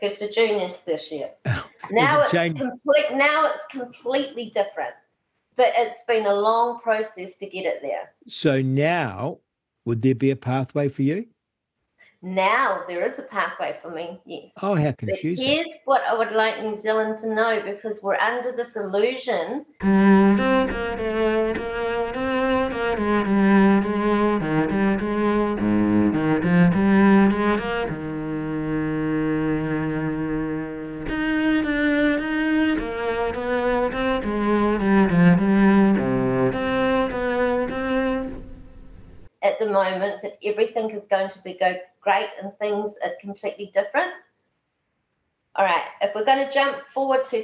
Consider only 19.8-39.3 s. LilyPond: \new Staff \with { instrumentName = "cello" } { \time 4/4 \tempo 4 = 104 g4 c'8 ais8 a4 ais4 | c'4 ais8 gis8 g4 gis4 | dis8 g8 gis4 gis,4 dis8 f8 | g4 gis8 ais8 dis2~ |
dis2.~ dis8 dis'8~ | dis'8 d'4 dis'4 ais4 b8~ | b8 c'8 gis4 g8 f8 g4 | c4 c'4 b4 c'4 | }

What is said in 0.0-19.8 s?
first of June is this year. now it it's complete. Now it's completely different, but it's been a long process to get it there. So now, would there be a pathway for you? Now there is a pathway for me. Yes. Oh, how confusing! But here's what I would like New Zealand to know, because we're under this illusion